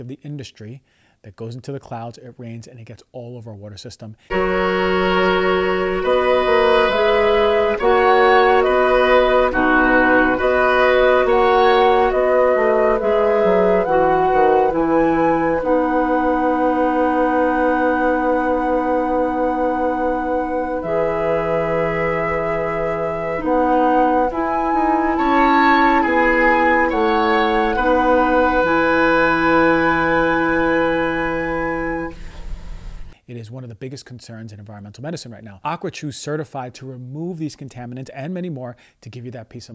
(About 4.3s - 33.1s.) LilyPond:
<<
  \new Staff \with { instrumentName = "flute" } { \time 4/4 \tempo 4 = 69 cis''2 dis''4 e''4 | fis''4 dis''4 b'4 dis''4 | fis''4 dis''4 e''4 fis''4 | gis''4 fis''2.~ |
fis''2. e''4~ | e''2 fis''4 gis''4 | a''4 gis''4 fis''2 | gis''1 | }
  \new Staff \with { instrumentName = "oboe" } { \time 4/4 ais'2 b'2 | cis''4 b'4 fis'4 b'4 | cis''4 b'2.~ | b'1~ |
b'1~ | b'1 | cis''4 gis'4 cis''4 b'4~ | b'1 | }
  \new Staff \with { instrumentName = "clarinet" } { \time 4/4 fis'2. gis'4 | fis'2 dis'4 fis'4~ | fis'2 gis'4 fis'4 | e'4 dis'2.~ |
dis'2. gis'4~ | gis'2 dis'4 e'4~ | e'2. dis'4 | e'1 | }
  \new Staff \with { instrumentName = "bassoon" } { \time 4/4 fis2 b8 ais8 gis4 | ais4 b4 b,4 b4 | ais4 b8 a8 gis8 fis8 e8 dis8 | e4 b2.~ |
b2. e4~ | e2 b4 e'8 dis'8 | cis'4 b4 a4 b4 | e1 | }
>>